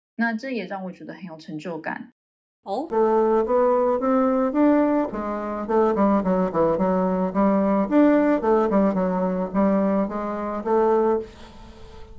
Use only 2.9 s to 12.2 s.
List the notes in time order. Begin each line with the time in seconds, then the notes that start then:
2.90 A3
3.46 B3
3.99 C4
4.52 D4
5.12 G#3
5.67 A3
5.95 G3
6.23 F#3
6.52 E3
6.78 F#3
7.33 G3
7.88 D4
8.41 A3
8.70 G3
8.94 F#3
9.53 G3
10.08 G#3
10.64 A3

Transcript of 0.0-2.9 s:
那这也让我觉得很有成就感哦。